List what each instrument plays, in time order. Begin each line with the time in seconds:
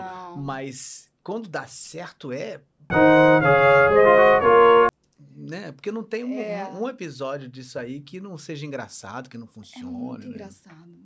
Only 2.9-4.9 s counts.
2.90 tuba D#3, trombone D#4, horn C5, trumpet F#5
3.41 tuba C#3, trombone G#4, horn C#5, trumpet F5
3.88 tuba G#3, horn C5, trumpet D#5
4.05 trombone F4
4.17 trombone F#4
4.40 tuba A#3, trombone F4, horn A#4, trumpet C#5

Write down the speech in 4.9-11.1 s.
Né? Porque não tem um, É. um episódio disso aí que não seja engraçado, que não É funcione. muito né? engraçado.